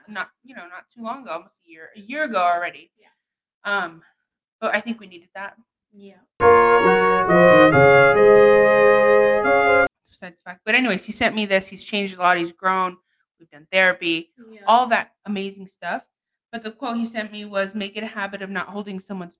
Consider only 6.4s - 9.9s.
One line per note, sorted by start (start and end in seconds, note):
6.40 6.82 A#3
6.40 6.82 F4
6.40 7.26 A#4
6.40 7.27 C#5
6.82 7.26 F#3
6.82 7.71 F#4
7.28 7.49 F3
7.28 7.72 C5
7.28 7.71 D#5
7.49 7.71 D#3
7.71 8.13 C#3
7.71 9.87 G#4
7.71 8.15 C#5
7.71 8.15 F5
8.13 9.44 G#3
8.13 9.43 C5
8.13 9.43 D#5
9.43 9.87 C#4
9.43 9.65 C#5
9.43 9.87 F5
9.66 9.87 C5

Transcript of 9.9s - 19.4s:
besides the fact. But anyways, he sent me this. He's changed a lot. He's grown. We've done therapy, Yeah. all that amazing stuff. But the quote he sent me was make it a habit of not holding someone's